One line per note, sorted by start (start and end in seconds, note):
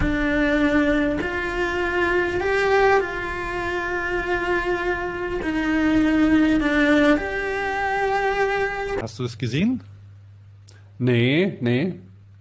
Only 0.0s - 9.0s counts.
0.00 1.18 D4
1.21 2.40 F4
2.40 3.00 G4
3.00 5.40 F4
5.42 6.60 D#4
6.60 7.17 D4
7.17 8.97 G4